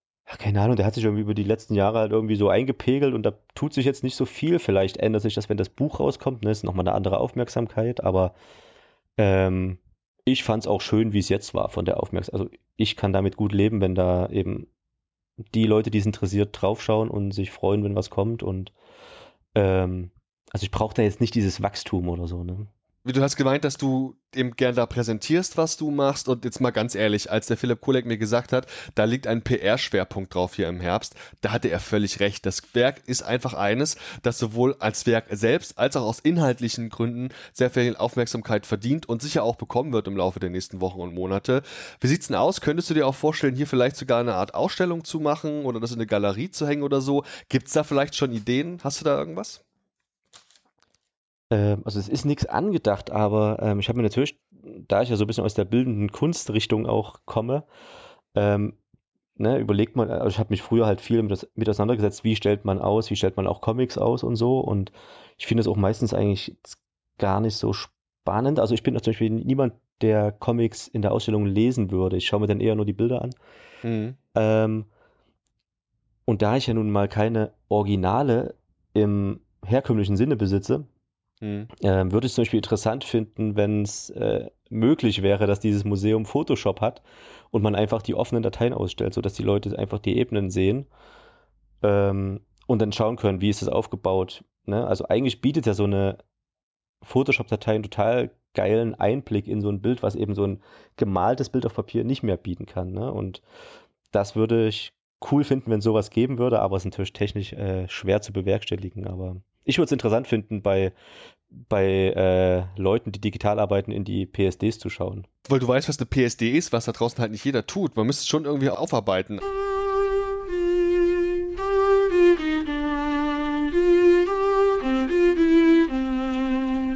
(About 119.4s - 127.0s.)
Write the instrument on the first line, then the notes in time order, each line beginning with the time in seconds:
viola
119.40 G4
120.48 F4
121.57 G4
122.10 F4
122.38 D#4
122.65 D4
123.72 F4
124.26 G4
124.81 C4
125.09 F4
125.36 E4
125.88 C4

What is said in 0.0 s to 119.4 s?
ja, keine Ahnung, der hat sich irgendwie über die letzten Jahre halt irgendwie so eingepegelt und da tut sich jetzt nicht so viel. Vielleicht ändert sich das, wenn das Buch rauskommt, ne? Ist nochmal eine andere Aufmerksamkeit, aber ähm, ich fand es auch schön, wie es jetzt war von der Aufmerksamkeit. Also ich kann damit gut leben, wenn da eben die Leute, die es interessiert, draufschauen und sich freuen, wenn was kommt. Und ähm, also ich brauche da jetzt nicht dieses Wachstum oder so, ne? Wie du hast gemeint, dass du eben gern da präsentierst, was du machst. Und jetzt mal ganz ehrlich, als der Philipp Kulek mir gesagt hat, da liegt ein PR-Schwerpunkt drauf hier im Herbst, da hatte er völlig recht. Das Werk ist einfach eines, das sowohl als Werk selbst als auch aus inhaltlichen Gründen sehr viel Aufmerksamkeit verdient und sicher auch bekommen wird im Laufe der nächsten Wochen und Monate. Wie sieht's denn aus? Könntest du dir auch vorstellen, hier vielleicht sogar eine Art Ausstellung zu machen oder das in eine Galerie zu hängen oder so? Gibt's da vielleicht schon Ideen? Hast du da irgendwas? Ähm, also es ist nichts angedacht, aber ähm, ich habe mir natürlich, da ich ja so ein bisschen aus der bildenden Kunstrichtung auch komme, ähm, ne, überlegt man, also ich habe mich früher halt viel mit, mit auseinandergesetzt, wie stellt man aus, wie stellt man auch Comics aus und so und ich finde es auch meistens eigentlich gar nicht so spannend. Also ich bin zum Beispiel niemand, der Comics in der Ausstellung lesen würde. Ich schaue mir dann eher nur die Bilder an. Mhm. Ähm, und da ich ja nun mal keine Originale im herkömmlichen Sinne besitze, Mhm. Ähm, würde ich zum Beispiel interessant finden, wenn es äh, möglich wäre, dass dieses Museum Photoshop hat und man einfach die offenen Dateien ausstellt, sodass die Leute einfach die Ebenen sehen ähm, und dann schauen können, wie ist es aufgebaut. Ne? Also eigentlich bietet ja so eine Photoshop-Datei einen total geilen Einblick in so ein Bild, was eben so ein gemaltes Bild auf Papier nicht mehr bieten kann. Ne? Und das würde ich cool finden, wenn sowas geben würde, aber es ist natürlich technisch äh, schwer zu bewerkstelligen. Aber ich würde es interessant finden, bei, bei äh, Leuten, die digital arbeiten, in die PSDs zu schauen. Weil du weißt, was eine PSD ist, was da draußen halt nicht jeder tut. Man müsste es schon irgendwie aufarbeiten.